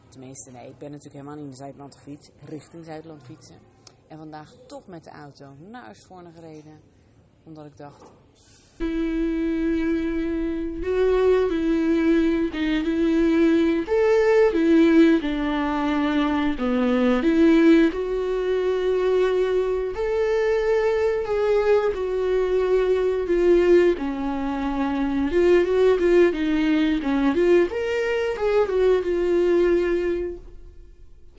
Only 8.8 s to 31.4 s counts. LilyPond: \new Staff \with { instrumentName = "viola" } { \time 4/4 \tempo 4 = 89 e'2. fis'4 | e'4. dis'8 e'4. a'8~ | a'8 e'4 d'2 b8~ | b8 e'4 fis'2~ fis'8~ |
fis'8 a'2 gis'4 fis'8~ | fis'4. f'4 cis'4.~ | cis'8 f'8 fis'8 f'8 dis'4 cis'8 f'8 | ais'4 gis'8 fis'8 f'2 | }